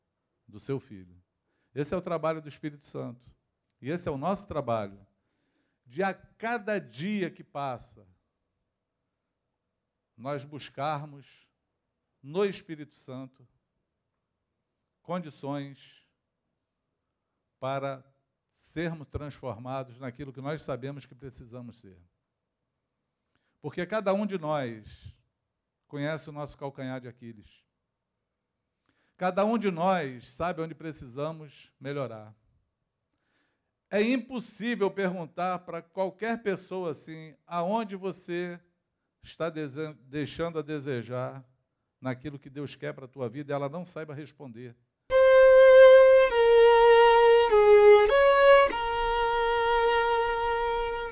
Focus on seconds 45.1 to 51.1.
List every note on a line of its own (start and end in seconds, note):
45.10 46.29 C5
46.29 47.49 A#4
47.49 48.08 G#4
48.08 48.68 C#5
48.71 51.11 A#4